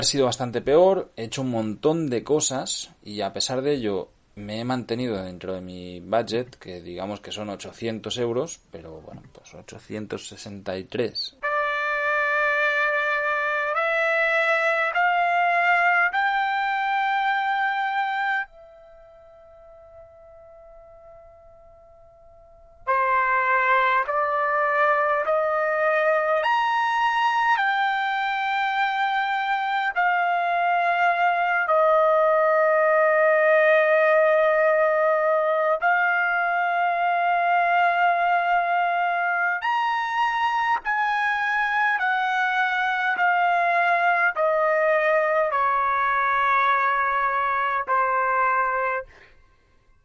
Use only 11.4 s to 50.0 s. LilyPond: \new Staff \with { instrumentName = "trumpet" } { \time 4/4 \tempo 4 = 51 d''2 e''4 f''4 | g''2 e''2~ | e''4.~ e''16 c''4 d''4 dis''16~ | dis''8. ais''4 g''2 f''16~ |
f''4~ f''16 dis''2~ dis''8.~ | dis''8. f''2.~ f''16 | ais''4 gis''4 fis''4 f''4 | dis''4 cis''2 c''4 | }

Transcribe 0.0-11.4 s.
sido bastante peor, he hecho un montón de cosas y a pesar de ello me he mantenido dentro de mi budget, que digamos que son 800 euros, pero bueno, pues 863,